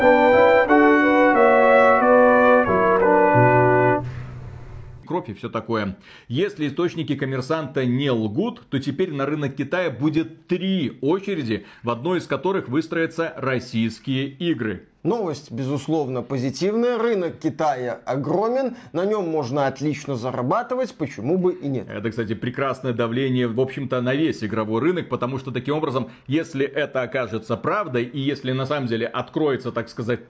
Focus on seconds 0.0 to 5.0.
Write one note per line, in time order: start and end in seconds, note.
0.00 0.33 B3
0.00 0.31 D4
0.00 0.67 B4
0.00 0.67 G5
0.31 0.66 C#4
0.31 0.65 E4
0.66 1.33 D4
0.66 2.67 F#4
0.66 1.00 A4
0.66 1.34 F#5
1.01 1.33 B4
1.33 2.00 A#3
1.33 1.98 C#5
1.33 2.01 E5
1.98 2.66 B3
1.98 2.64 B4
1.98 2.64 D5
2.64 3.33 F#3
2.64 3.00 E4
2.64 3.33 A#4
2.64 2.98 C#5
3.00 4.03 D4
3.00 4.00 B4
3.33 4.00 B2
3.33 4.00 F#4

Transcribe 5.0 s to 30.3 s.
кровь и все такое. Если источники коммерсанта не лгут, то теперь на рынок Китая будет три очереди, в одной из которых выстроятся российские игры. Новость, безусловно, позитивная. Рынок Китая огромен, на нем можно отлично зарабатывать, почему бы и нет. Это, кстати, прекрасное давление, в общем-то, на весь игровой рынок, потому что таким образом, если это окажется правдой, и если на самом деле откроется, так сказать,